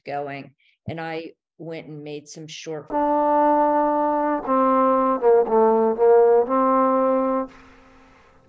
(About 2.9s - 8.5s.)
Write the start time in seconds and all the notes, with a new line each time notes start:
2.90 D4
4.46 C4
5.20 A#3
5.47 A3
5.96 A#3
6.46 C4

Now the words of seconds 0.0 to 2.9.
going. And I went and made some short